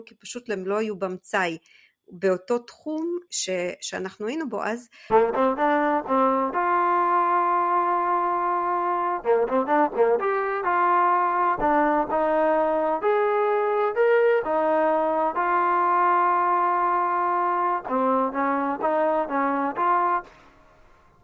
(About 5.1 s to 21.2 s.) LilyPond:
\new Staff \with { instrumentName = "trombone" } { \time 4/4 \tempo 4 = 127 ais8 c'8 d'4 c'4 f'4~ | f'1~ | f'8. ais8 c'8 d'8 ais8 g'4 f'16~ | f'4.~ f'16 d'4 dis'4~ dis'16~ |
dis'8. gis'2 ais'4 dis'16~ | dis'4.~ dis'16 f'2~ f'16~ | f'2. c'4 | cis'4 dis'4 cis'4 f'4 | }